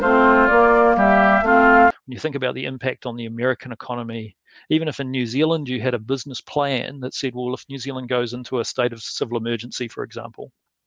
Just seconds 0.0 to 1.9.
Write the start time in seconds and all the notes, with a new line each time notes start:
0.00 A3 C4 F4 C5
0.47 A#3 D5
0.96 G3 G4 E5
1.41 A3 C4 F4 F5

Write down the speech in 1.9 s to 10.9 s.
When you think about the impact on the American economy, even if in New Zealand you had a business plan that said, well, if New Zealand goes into a state of civil emergency, for example,